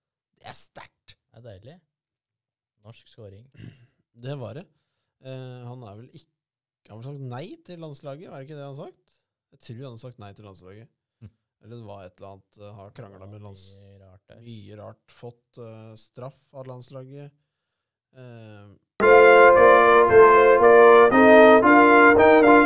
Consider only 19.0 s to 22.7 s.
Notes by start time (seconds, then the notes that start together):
19.00 A3 F4 C5 F5
19.55 A#3 D5
19.83 A#4
20.08 A3 A4 C5
20.34 C5
20.59 A#3 A#4 D5
21.10 C4 D#4 A4 D#5
21.61 D4 F4 A#4 F5
22.15 D#4 G5
22.41 D4 F4 F5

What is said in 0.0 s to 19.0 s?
Det er sterkt! Det er deilig. Norsk scoring. Det var det. Uh, han er vel ikke Han har vel sagt nei til landslaget, var det ikke det han har sagt? Jeg tror han har sagt nei til landslaget. Eller det var et eller annet uh, Har krangla med lands... Mye rart der. Mye rart. Fått uh, straff av landslaget. Uh,